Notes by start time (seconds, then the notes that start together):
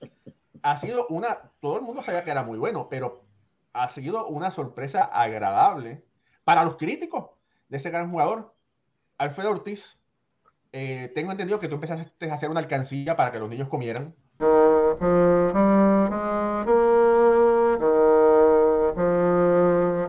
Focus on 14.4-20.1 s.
14.40 D#3
15.00 F3
15.53 G3
16.09 G#3
16.65 A#3
17.79 D#3
18.95 F3